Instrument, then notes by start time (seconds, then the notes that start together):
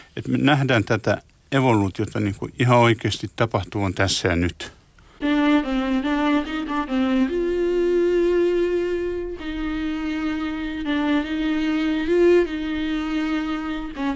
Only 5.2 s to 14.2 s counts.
viola
5.22 D4
5.63 C4
6.03 D4
6.45 D#4
6.67 D4
6.87 C4
7.29 F4
9.39 D#4
10.85 D4
11.24 D#4
12.07 F4
12.45 D#4
13.95 C#4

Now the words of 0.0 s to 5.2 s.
Et me nähdään tätä evoluutiota niin kuin ihan oikeasti tapahtuvan tässä ja nyt.